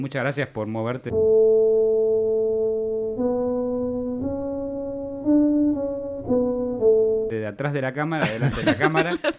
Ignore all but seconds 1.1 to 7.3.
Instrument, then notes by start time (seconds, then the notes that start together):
tuba
1.10 A3
3.17 B3
4.21 C#4
5.24 D4
5.73 C#4
6.27 B3
6.79 A3